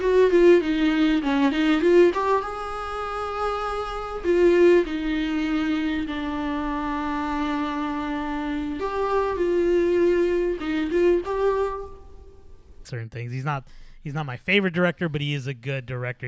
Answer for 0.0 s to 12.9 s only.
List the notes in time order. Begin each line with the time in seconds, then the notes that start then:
0.00 F#4
0.30 F4
0.61 D#4
1.22 C#4
1.51 D#4
1.81 F4
2.13 G4
2.42 G#4
4.24 F4
4.85 D#4
6.07 D4
8.80 G4
9.36 F4
10.60 D#4
10.91 F4
11.25 G4